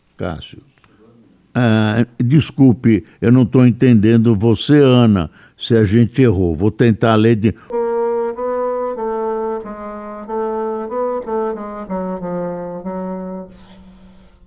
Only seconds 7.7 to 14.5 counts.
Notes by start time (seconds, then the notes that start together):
7.70 A#3
8.35 B3
8.95 A3
9.64 G#3
10.26 A3
10.88 B3
11.25 A3
11.54 G#3
11.88 F#3
12.19 F3
12.83 F#3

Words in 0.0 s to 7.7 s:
Cássio? Ah, desculpe, eu não estou entendendo você, Ana, se a gente errou. Vou tentar ler de